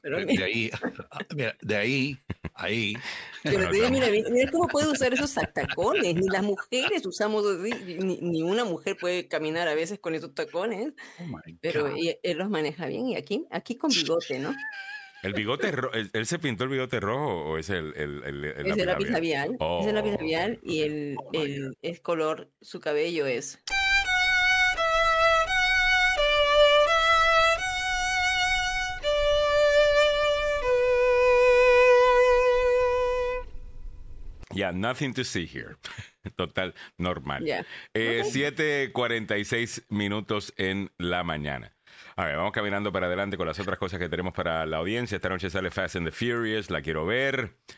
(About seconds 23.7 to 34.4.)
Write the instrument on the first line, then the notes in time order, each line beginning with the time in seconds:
violin
23.70 G5
24.04 F#5
24.77 E5
25.46 F#5
26.16 D5
26.87 E5
27.58 F#5
29.03 D5
30.61 B4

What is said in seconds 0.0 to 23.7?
de ahí, de ahí, ahí. Pero mira, mira, cómo puede usar esos tacones. Ni las mujeres usamos, ni, una mujer puede caminar a veces con esos tacones. Oh pero él, los maneja bien y aquí, aquí con bigote, ¿no? ¿El bigote ¿Él, se pintó el bigote rojo o es el, el, el, es el lápiz labial? Es el lápiz labial y el, oh el, color, su cabello es.